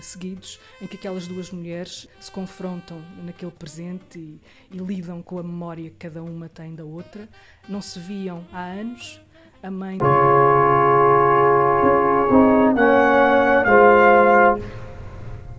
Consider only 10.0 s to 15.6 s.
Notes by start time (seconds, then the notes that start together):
10.00 C#3 F4 G#4 C#5
11.82 C#4
12.30 C4 D#4
12.75 A#3 C#4 C#5 F#5
13.64 G#3 F4 C5 F5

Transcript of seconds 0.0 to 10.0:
seguidos em que aquelas duas mulheres se confrontam naquele presente e, e lidam com a memória que cada uma tem da outra. Não se viam há anos. A mãe